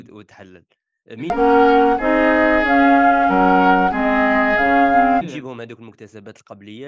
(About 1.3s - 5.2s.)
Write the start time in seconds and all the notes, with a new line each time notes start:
1.30 A#3 C#4 A#4 F#5
1.97 C4 D#4 G#4 D#5
2.63 C#4 F5
3.29 F#3 A#4 F#5
3.90 G#3 C4 G#4 D#5
4.57 C#3 C#4 F5
4.91 C4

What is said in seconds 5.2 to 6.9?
إيه. تجيبهم هذوك المكتسبات القبلية